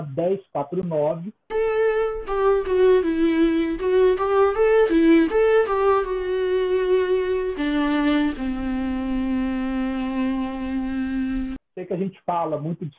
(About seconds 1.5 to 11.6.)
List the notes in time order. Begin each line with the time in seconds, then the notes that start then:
1.50 A4
2.27 G4
2.66 F#4
3.03 E4
3.79 F#4
4.17 G4
4.55 A4
4.89 E4
5.30 A4
5.66 G4
6.04 F#4
7.57 D4
8.37 C4